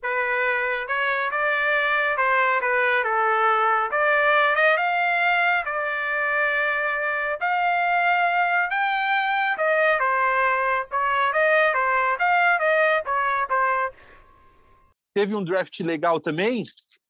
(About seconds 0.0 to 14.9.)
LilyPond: \new Staff \with { instrumentName = "trumpet" } { \time 4/4 \tempo 4 = 138 b'2 cis''4 d''4~ | d''4 c''4 b'4 a'4~ | a'4 d''4. dis''8 f''4~ | f''4 d''2.~ |
d''4 f''2. | g''2 dis''4 c''4~ | c''4 cis''4 dis''4 c''4 | f''4 dis''4 cis''4 c''4 | }